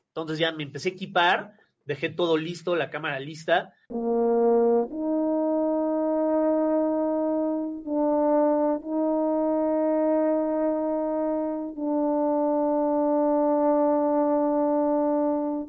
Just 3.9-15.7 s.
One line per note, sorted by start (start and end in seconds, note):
3.90 4.88 A#3
4.90 7.85 D#4
7.85 8.81 D4
8.81 11.76 D#4
11.76 15.69 D4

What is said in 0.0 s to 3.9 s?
Entonces ya me empecé a equipar, dejé todo listo, la cámara lista,